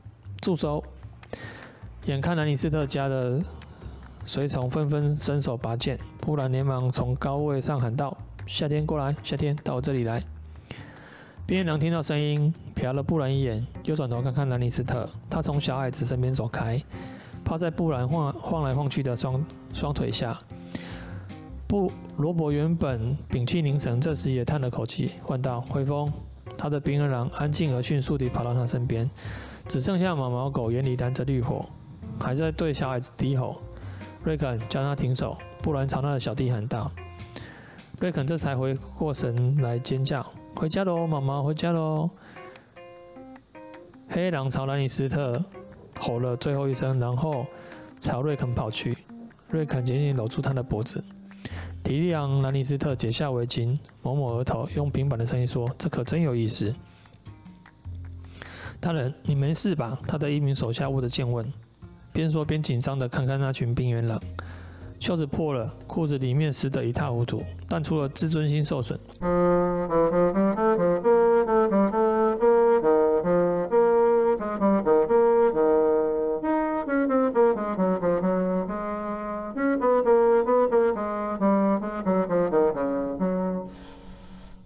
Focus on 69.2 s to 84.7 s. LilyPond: \new Staff \with { instrumentName = "bassoon" } { \time 4/4 \tempo 4 = 133 f4. e8 f8 g8 a8 f8 | ais4 a8 g8 a4 ais4 | dis4 f4 ais4. gis8 | g8 dis8 ais4 dis2 |
dis'4 cis'8 c'8 ais8 gis8 fis8 f8 | fis4 gis2 cis'8 b8 | ais4 b8 ais8 gis4 g4 | gis8 fis8 f8 dis8 cis4 fis4 | }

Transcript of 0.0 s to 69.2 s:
住手！眼看兰尼斯特家的随从纷纷伸手拔剑，布兰连忙从高位上喊道：“夏天过来，夏天到我这里来。”边缘狼听到声音，瞟了布兰一眼，又转头看看兰尼斯特。他从小矮子身边走开，趴在布兰晃晃来晃去的双双腿下。不，罗伯原本屏气凝神，这时也叹了口气，问道：“灰风！”他的边缘狼安静而迅速地跑到他身边，只剩下毛毛狗眼里燃着绿火，还在对小矮子低吼。瑞肯叫他停手，布兰朝他的小弟喊道：“瑞肯，这才回过神来尖叫：‘回家喽，毛毛，回家喽！’黑狼朝兰尼斯特吼了最后一声，然后朝瑞肯跑去。瑞肯紧紧搂住他的脖子。提利昂·兰尼斯特解下围巾，抹抹额头，用平板的声音说：“这可真有意思。”大人，你没事吧？他的一名手下握着剑问，边说边紧张的看看那群冰原狼。袖子破了，裤子里面湿得一塌糊涂，但除了自尊心受损，